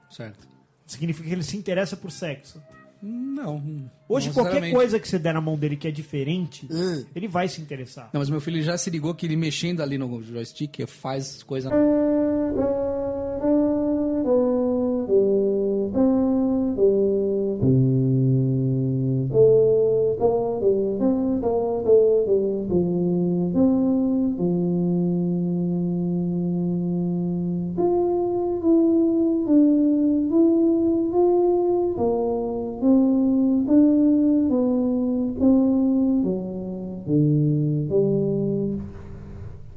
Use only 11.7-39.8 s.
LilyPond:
\new Staff \with { instrumentName = "tuba" } { \time 4/4 \tempo 4 = 71 d'4 cis'4 d'4 b4 | g4 c'4 g4 c4~ | c4 a4 ais8 g8 c'8 ais8 | a8 g8 f4 c'4 f4~ |
f2. f'4 | e'4 d'4 e'4 f'4 | ais4 c'4 d'4 b4 | c'4 fis4 d4 g4 | }